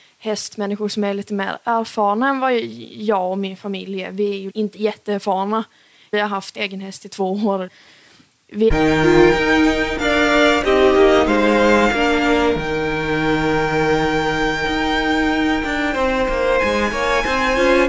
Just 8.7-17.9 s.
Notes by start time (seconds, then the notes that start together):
8.70 D#3 D#4 A#4 G5
9.02 F4
9.33 D#4
9.98 D4 A#4 D5 F5
10.64 C4 D#4 G4 D#5
10.95 A#3
11.26 G#3 C5 F5
11.92 A#3 D4 A#4
12.55 D#3 D#4 G5
14.66 D#4
15.64 D4
15.93 C4 C5
16.28 A#3
16.58 G#3 G#5
16.91 A#3 C#5
17.24 C4 C5
17.56 C#4 F4